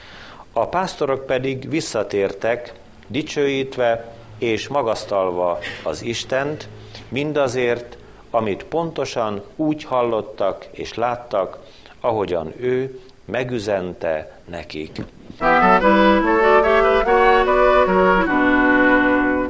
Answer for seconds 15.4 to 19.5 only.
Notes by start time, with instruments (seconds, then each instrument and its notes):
15.40 bassoon E3, clarinet B3, oboe G4, flute E5
15.60 bassoon F#3, oboe A4
15.80 bassoon G3, clarinet E4, oboe B4, flute B4
16.21 bassoon A3, oboe A4, flute C#5
16.40 clarinet F#4, flute D5
16.63 clarinet G4, oboe C#5, flute E5
16.83 oboe B4
17.04 bassoon A#3, clarinet F#4, oboe C#5, flute F#5
17.45 bassoon B3, oboe B4, flute D5
17.85 bassoon F#3, oboe A#4, flute C#5
18.17 clarinet E4
18.25 bassoon B2, clarinet D4, oboe F#4, flute B4